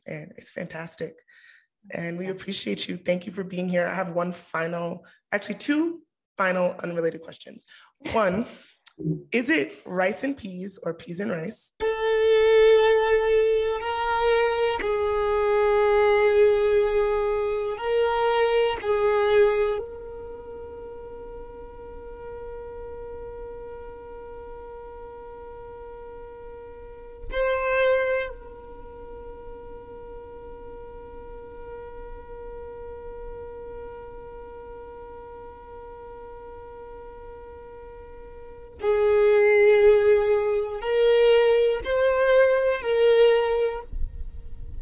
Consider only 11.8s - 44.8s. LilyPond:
\new Staff \with { instrumentName = "violin" } { \time 4/4 \tempo 4 = 60 a'2 ais'4 gis'4~ | gis'2 ais'4 gis'4 | ais'1~ | ais'2.~ ais'8 c''8~ |
c''8 ais'2.~ ais'8~ | ais'1~ | ais'2. gis'4~ | gis'4 ais'4 c''4 ais'4 | }